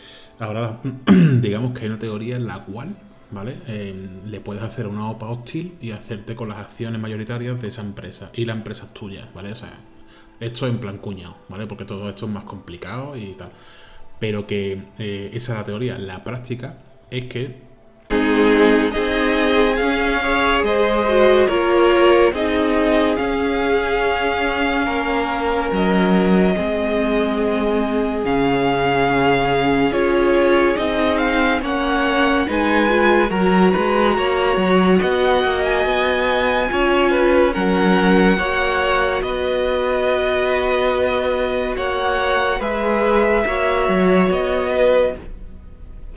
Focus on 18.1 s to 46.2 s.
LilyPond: <<
  \new Staff \with { instrumentName = "violin" } { \time 4/4 \tempo 4 = 71 gis'4 dis''4 f''4 dis''4 | cis''4 dis''4 f''2~ | f''4 dis''2. | f''2 cis''4 dis''8 f''8 |
fis''4 gis''4 ais''2 | fis''8. gis''2~ gis''16 fis''4~ | fis''4 dis''2. | fis''4 e''2 dis''4 | }
  \new Staff \with { instrumentName = "violin" } { \time 4/4 dis'4 gis'4. cis''8 c''4 | ais'4 gis'2. | ais'2 gis'2~ | gis'1 |
cis''4 b'4 ais'8 b'8 cis''4 | dis''2 cis''8 b'8 ais'4 | cis''4 b'2. | cis''4 b'4 cis''4. b'8 | }
  \new Staff \with { instrumentName = "viola" } { \time 4/4 c'4 dis'4 cis'8 gis'4 fis'8 | f'4 dis'4 cis'2~ | cis'2 c'2 | cis'2 f'4 dis'4 |
cis'4 dis'8 f'8 fis'2~ | fis'2 f'4 cis'4 | fis'1~ | fis'4 gis'4 fis'2 | }
  \new Staff \with { instrumentName = "cello" } { \time 4/4 gis4 c'4 cis'4 gis4 | ais4 c'4 cis'2 | ais4 fis4 gis2 | cis2 cis'4 c'4 |
ais4 gis4 fis8 gis8 ais8 fis8 | b8 ais8 b4 cis'4 fis4 | ais4 b2. | ais4 gis4 ais8 fis8 b4 | }
>>